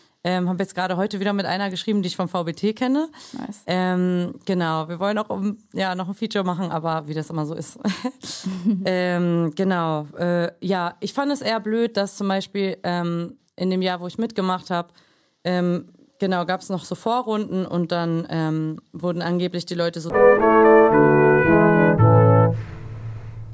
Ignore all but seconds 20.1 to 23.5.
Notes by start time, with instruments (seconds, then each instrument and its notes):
20.10 tuba G#3, trombone B3, horn B4, trumpet D5
20.37 trombone A3, tuba A3, horn E4, trumpet C#5
20.63 trumpet D5
20.90 tuba D3, horn F#4, trumpet B4
21.43 tuba E3, trombone G#3, horn E4
21.72 horn D4
21.97 tuba A2, trombone E3, horn C#4, trumpet A4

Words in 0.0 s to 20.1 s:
Ähm, habe jetzt gerade heute wieder mit einer geschrieben, die ich vom VBT kenne. Nice. Ähm, genau, wir wollen auch um, ja, noch ein Feature machen, aber wie das immer so ist. ähm, genau, äh, ja, ich fand es eher blöd, dass zum Beispiel ähm, in dem Jahr, wo ich mitgemacht habe, ähm, genau, gab es noch so Vorrunden und dann ähm, wurden angeblich die Leute so